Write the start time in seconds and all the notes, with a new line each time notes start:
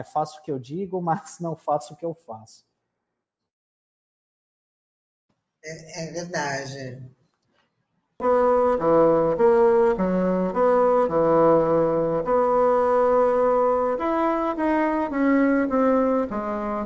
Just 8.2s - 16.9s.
8.20 B3
8.78 E3
9.37 A#3
9.97 F#3
10.53 B3
11.08 E3
12.24 B3
13.98 E4
14.56 D#4
15.10 C#4
15.69 C4
16.30 G#3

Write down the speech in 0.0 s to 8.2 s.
Faço o que eu digo, mas não faço o que eu faço. É, é verdade.